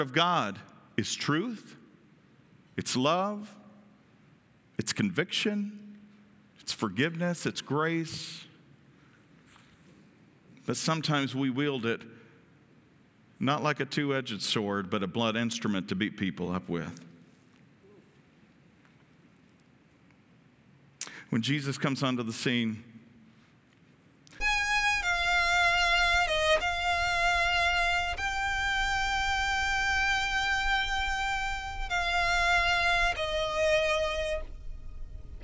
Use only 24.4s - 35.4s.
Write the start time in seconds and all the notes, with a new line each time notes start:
24.40 G#5
25.02 F5
26.27 D#5
26.60 F5
28.16 G5
31.89 F5
33.16 D#5